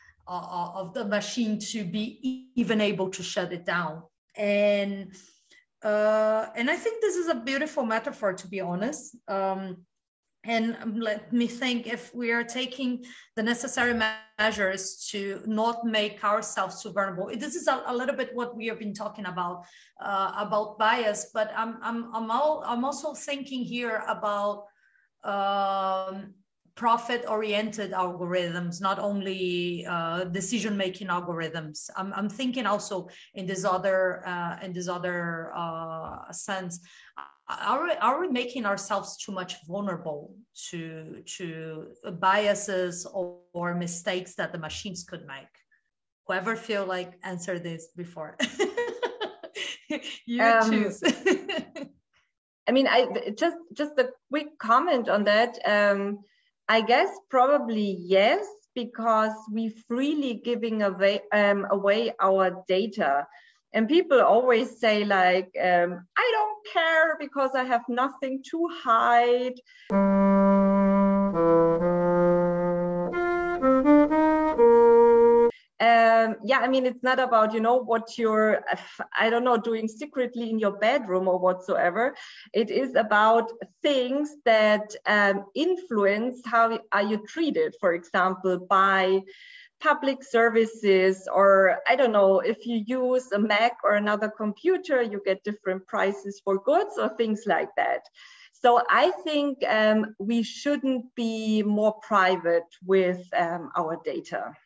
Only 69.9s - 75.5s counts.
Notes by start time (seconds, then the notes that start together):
69.90 G3
71.32 E3
71.78 F3
73.11 F4
73.60 C4
73.83 D4
74.09 D#4
74.56 A#3